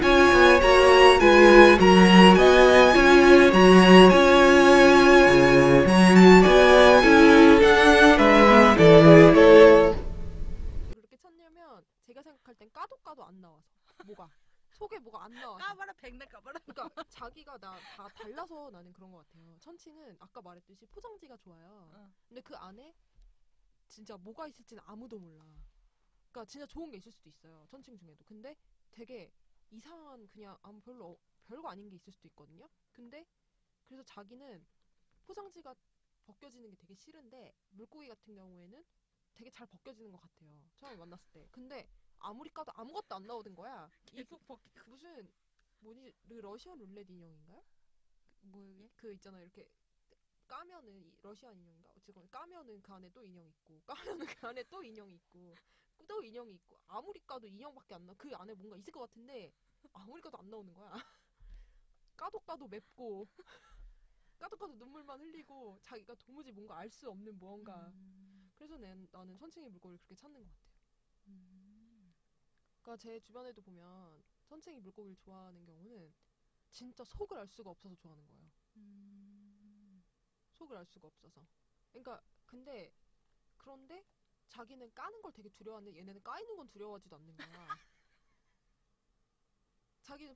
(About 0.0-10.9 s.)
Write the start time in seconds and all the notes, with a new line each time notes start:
0.00 C#4 F4 C#5 G#5
0.32 B3
0.62 A#3 F#4 A#5
1.19 G#3 F4 B4 G#5
1.76 F#3 F#4 A#4 A#5
2.34 B3 D#5 G#5
2.92 C#4 F4 C#5
3.51 F#3 F#4 A#5
4.09 C#4 F4 G#5
5.26 C#3
5.85 F#3 F#4 A#5
6.15 A5
6.40 B3 D5 G#5
7.01 C#4 E4 A4
7.59 D4 F#5
8.17 G#3 B4 E5
8.49 B3
8.75 E3 E4 A4 D5
9.05 G#4
9.33 A3 A4 C#5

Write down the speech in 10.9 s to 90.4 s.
그렇게 찾냐면 제가 생각할 땐 까도 까도 안 나와서 뭐가 속에 뭐가 안 나와서 까봐라, 백날 까봐라. 그러니까 자기가 나다 달라서 나는 그런 것 같아요. 천칭은 아까 말했듯이 포장지가 좋아요. 어. 근데 그 안에 진짜 뭐가 있을지는 아무도 몰라. 그러니까 진짜 좋은 게 있을 수도 있어요. 천칭 중에도. 근데 되게 이상한 그냥 아무 별로 어- 별거 아닌 게 있을 수도 있거든요. 근데 그래서 자기는 포장지가 벗겨지는 게 되게 싫은데 물고기 같은 경우에는 되게 잘 벗겨지는 것 같아요. 처음에 만났을 때. 근데 아무리 까도 아무것도 안 나오는 거야. 이 계속 벗기. 무슨 뭐니 르- 러시안 룰렛 인형인가요? 뭐 이게? 그 있잖아요 이렇게 까면은 이 러시안 인형인가 어쨌건 까면은 그 안에 또 인형 있고 까면은 그 안에 또 인형이 있고 또 인형이 있고 아무리 까도 인형밖에 안 나. 그 안에 뭔가 있을 것 같은데 아무리 까도 안 나오는 거야. 까도 까도 맵고 까도 눈물만 흘리고 자기가 도무지 뭔가 알수 없는 무언가. 음. 그래서 난, 나는 천칭이 물고기를 그렇게 찾는 것 같아요. 음. 그러니까 제 주변에도 보면 천칭이 물고기를 좋아하는 경우는 진짜 속을 알 수가 없어서 좋아하는 거예요. 음. 속을 알 수가 없어서. 그러니까 근데 그런데 자기는 까는 걸 되게 두려워하는데 얘네는 까이는 건 두려워하지도 않는 거야. 자기는